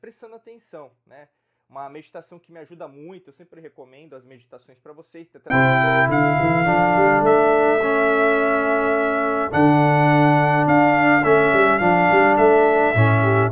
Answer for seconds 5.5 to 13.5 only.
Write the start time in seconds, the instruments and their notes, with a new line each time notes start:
5.50 tuba C3, trombone E4, horn C5, trumpet G5
5.83 horn A#4
6.06 tuba D3, horn A4, trumpet F5
6.40 tuba E3
6.65 tuba F3, trombone D4
6.95 tuba G3
7.22 tuba A3, trumpet E5
7.82 trombone C#4
9.50 tuba D3, trombone D4, trumpet F#5
10.67 tuba D4, trumpet F5
11.23 tuba A3, trombone C#4, trumpet E5
11.53 tuba G3
11.78 tuba F3, trombone D4, trumpet F5
12.11 tuba G3
12.37 tuba A3, trumpet E5
12.94 tuba A2, trombone C#4
13.22 horn G4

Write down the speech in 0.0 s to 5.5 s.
Prestando atenção, né? Uma meditação que me ajuda muito, eu sempre recomendo as meditações para vocês, tem até